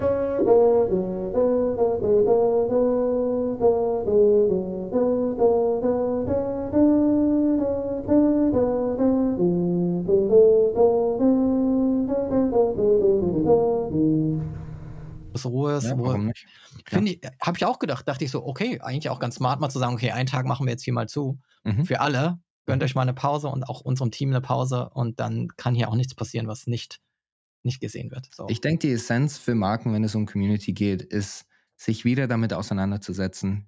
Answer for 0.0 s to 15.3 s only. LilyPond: \new Staff \with { instrumentName = "tuba" } { \time 4/4 \tempo 4 = 134 cis'4 ais4 fis4 b4 | ais8 gis8 ais4 b2 | ais4 gis4 fis4 b4 | ais4 b4 cis'4 d'4~ |
d'4 cis'4 d'4 b4 | c'4 f4. g8 a4 | ais4 c'2 cis'8 c'8 | ais8 gis8 g8 f16 dis16 ais4 dis4 | }